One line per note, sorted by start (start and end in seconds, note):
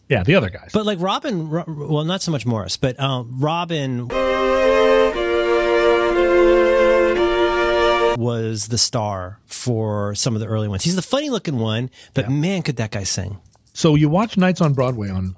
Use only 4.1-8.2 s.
4.10 5.12 C4
4.10 4.61 G4
4.10 5.13 C5
4.10 5.13 D#5
4.61 5.11 A4
5.11 6.14 A#3
5.11 7.16 F4
5.11 6.13 A#4
5.11 6.14 D5
6.13 7.16 A3
6.13 8.16 F4
6.13 7.15 C5
7.15 8.16 A#3
7.15 8.16 A#4
7.15 8.16 D5